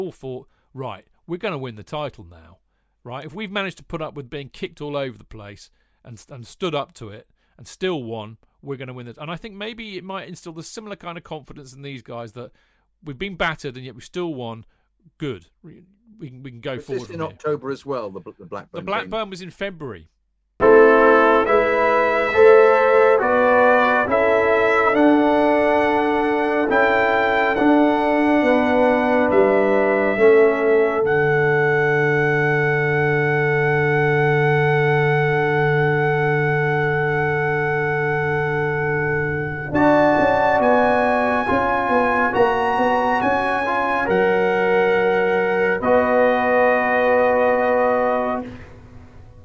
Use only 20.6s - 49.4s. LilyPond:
<<
  \new Staff \with { instrumentName = "trumpet" } { \time 4/4 \tempo 4 = 69 a'4 e''2 d''4 | e''4 fis''2 g''4 | fis''2 e''2 | fis''1~ |
fis''1~ | fis''2 a''4 gis''4~ | gis''4 ais''4 gis''4 fis''4~ | fis''4 dis''2. | }
  \new Staff \with { instrumentName = "horn" } { \time 4/4 e'4 b'4 c''4 b'4 | a'1~ | a'4 b'2 a'4~ | a'1~ |
a'1~ | a'2 d''2 | cis''1~ | cis''4 b'2. | }
  \new Staff \with { instrumentName = "trombone" } { \time 4/4 c'4 e'4 a'4 fis'4 | e'4 d'2 e'4 | d'2. cis'4 | d'1~ |
d'1~ | d'2 fis'2 | f'4 fis'4. f'8 ais'4~ | ais'4 fis'2. | }
  \new Staff \with { instrumentName = "tuba" } { \time 4/4 a4 gis4 a4 b4 | cis'4 d'2 cis'4 | d'4 b4 g4 a4 | d1~ |
d1~ | d2 d'8 cis'8 b4 | cis'8 b8 ais8 b8 cis'4 fis4~ | fis4 b2. | }
>>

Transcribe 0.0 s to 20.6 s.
all thought, right, we're going to win the title now, right? If we've managed to put up with being kicked all over the place and and stood up to it and still won, we're going to win it. And I think maybe it might instill the similar kind of confidence in these guys that we've been battered and yet we still won. Good, we, we can we can go Was forward this from in here. October as well? The, the Blackburn. The Blackburn was in February,